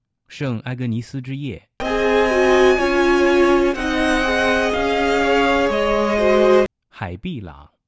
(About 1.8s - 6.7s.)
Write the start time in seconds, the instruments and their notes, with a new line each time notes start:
1.80 cello C4, viola G#4, violin D#5 G#5
2.31 viola F#4
2.77 cello C#4, viola F4, violin C#5
3.74 cello C4, viola D#4, violin D#5 F#5
4.23 viola G#4
4.73 cello C#4, violin F5
5.23 violin C#5
5.69 cello G#3, violin D#5
6.17 viola F#4, violin C5